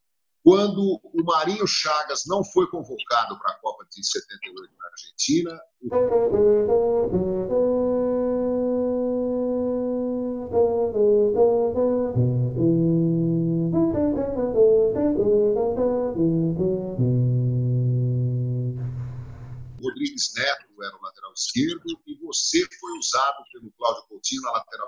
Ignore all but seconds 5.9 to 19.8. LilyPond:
\new Staff \with { instrumentName = "tuba" } { \time 4/4 \tempo 4 = 149 b8 ais8 gis4 ais4 fis4 | b1~ | b2.~ b8 ais8~ | ais8 gis4 ais4 b4 b,8~ |
b,8 e2. e'8 | d'8 cis'8 b8 a4 d'8 gis4 | ais8 b4 e4 fis4 b,8~ | b,1 | }